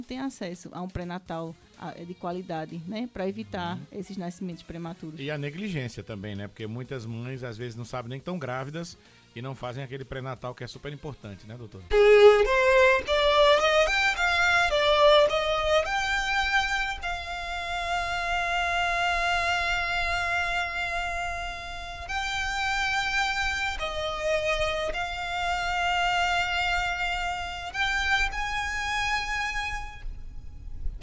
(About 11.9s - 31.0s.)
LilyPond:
\new Staff \with { instrumentName = "violin" } { \time 4/4 \tempo 4 = 106 gis'4 c''4 d''4 dis''8 g''8 | f''4 d''4 dis''4 g''4~ | g''4 f''2.~ | f''1~ |
f''2 g''2~ | g''4 dis''2 f''4~ | f''1 | g''4 gis''2. | }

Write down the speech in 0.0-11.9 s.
tem acesso a um pré-natal de qualidade, né? Para evitar uhum. esses nascimentos prematuros. E a negligência também, né? Porque muitas mães às vezes não sabem nem que estão grávidas e não fazem aquele pré-natal que é super importante, né, doutor?